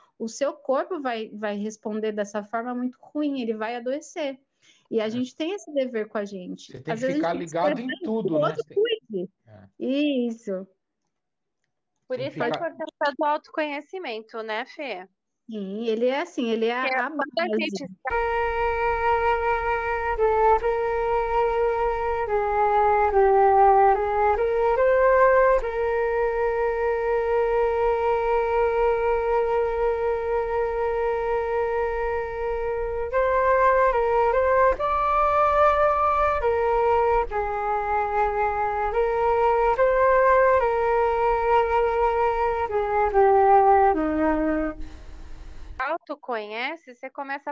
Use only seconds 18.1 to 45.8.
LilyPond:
\new Staff \with { instrumentName = "flute" } { \time 4/4 \tempo 4 = 72 ais'2~ ais'8 a'8 ais'4~ | ais'4 gis'4 g'4 gis'8 ais'8 | c''4 ais'2.~ | ais'1~ |
ais'2 c''4 ais'8 c''8 | d''2 ais'4 gis'4~ | gis'4 ais'4 c''4 ais'4~ | ais'4. gis'8 g'4 dis'4 | }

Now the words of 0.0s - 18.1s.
o seu corpo vai, vai responder dessa forma muito ruim, ele vai adoecer. E a é. gente tem esse dever com a gente. Você tem Às que ficar ligado em tudo, né? Cuide. É. Isso. Por isso a importância do autoconhecimento, né, Fê? Sim, ele é assim, ele é a Quando a gente se